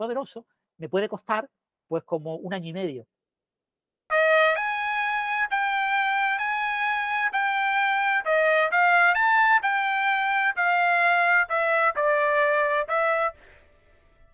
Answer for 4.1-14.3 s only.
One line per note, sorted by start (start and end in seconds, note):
4.10 4.55 D#5
4.55 5.47 G#5
5.50 6.38 G5
6.38 7.30 G#5
7.32 8.24 G5
8.24 8.70 D#5
8.71 9.14 F5
9.14 9.60 A5
9.62 10.54 G5
10.56 11.48 F5
11.48 11.95 E5
11.95 12.88 D5
12.88 13.34 E5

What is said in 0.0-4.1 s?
poderoso me puede costar pues como un año y medio.